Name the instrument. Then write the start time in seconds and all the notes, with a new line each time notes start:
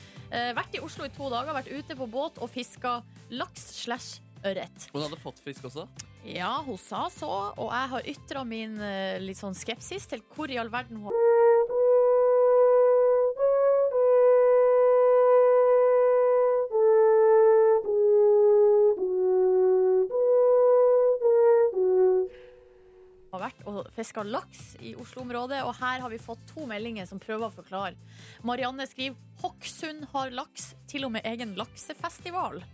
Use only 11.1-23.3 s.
horn
11.10 A#4
11.68 B4
13.36 C#5
13.91 B4
16.70 A4
17.84 G#4
18.97 F#4
20.09 B4
21.20 A#4
21.72 F#4